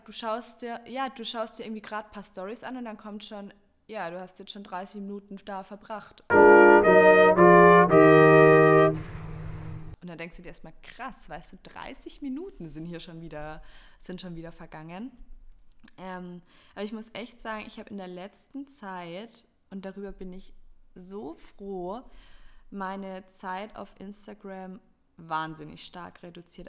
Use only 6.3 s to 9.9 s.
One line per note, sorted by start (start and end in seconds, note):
6.30 6.83 G#3
6.30 6.84 D4
6.30 6.83 F4
6.30 6.82 A#4
6.82 7.36 F#3
6.82 7.36 D#4
6.82 7.35 A#4
6.82 7.34 D#5
7.36 7.87 F3
7.36 7.89 F4
7.36 7.86 G#4
7.36 7.88 D5
7.86 8.91 D#3
7.86 8.93 G4
7.86 8.90 A#4
7.86 8.94 D#5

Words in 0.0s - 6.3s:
du schaust dir, ja, du schaust dir irgendwie gerade ein paar Stories an und dann kommt schon, ja, du hast jetzt schon 30 Minuten da verbracht.